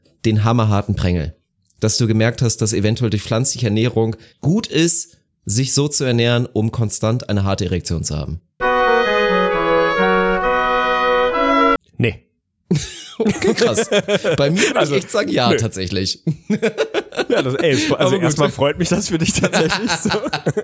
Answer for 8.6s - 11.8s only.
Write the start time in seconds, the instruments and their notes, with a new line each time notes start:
8.60 bassoon B3, trombone F#4, clarinet B4, oboe D#5
8.85 bassoon A#3
9.05 bassoon G#3, trombone G#4
9.28 bassoon F#3
9.50 bassoon E3, oboe C#5
9.94 bassoon F#3, trombone F#4, clarinet A#4
10.40 bassoon B3, clarinet B4, oboe D#5
11.31 bassoon C#4, trombone E4, oboe E5
11.56 clarinet A#4